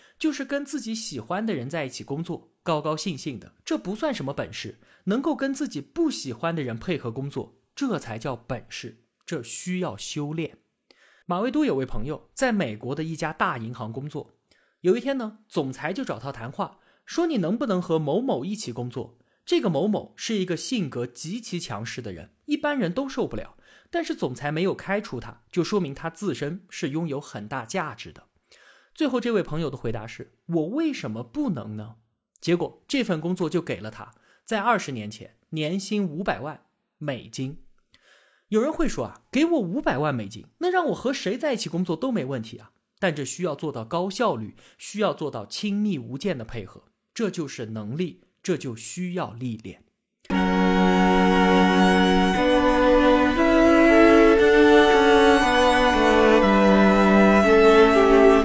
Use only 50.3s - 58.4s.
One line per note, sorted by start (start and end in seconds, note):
50.30 52.34 F#3
50.30 52.34 C#4
50.30 52.33 A#4
50.30 53.37 F#5
52.36 53.36 B3
52.36 53.35 D4
52.36 53.88 B4
53.35 54.38 C#4
53.35 54.37 E4
53.35 54.38 E5
53.88 55.40 A4
54.38 57.42 D4
54.38 54.90 D4
54.38 56.41 F#5
54.92 55.42 C#4
55.40 55.93 B3
55.40 57.44 B4
55.93 56.42 A3
56.41 57.43 G3
56.41 58.45 E5
57.42 58.45 A3
57.42 58.44 C#4
57.42 57.94 A4
57.94 58.45 G4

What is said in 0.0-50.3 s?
就是跟自己喜欢的人在一起工作，高高兴兴的，这不算什么本事。能够跟自己不喜欢的人配合工作，这才叫本事。这需要修炼。马未都有位朋友在美国的一家大银行工作，有一天呢，总裁就找他谈话，说你能不能和某某一起工作？这个某某是一个性格极其强势的人，一般人都受不了。但是总裁没有开除他，就说明他自身是拥有很大价值的。最后，这位朋友的回答是：“我为什么不能呢？”结果这份工作就给了他，在二十年前，年薪五百万美金。有人会说啊，给我五百万美金，那让我和谁在一起工作都没问题啊。但这需要做到高效率，需要做到亲密无间的配合，这就是能力，这就需要历练。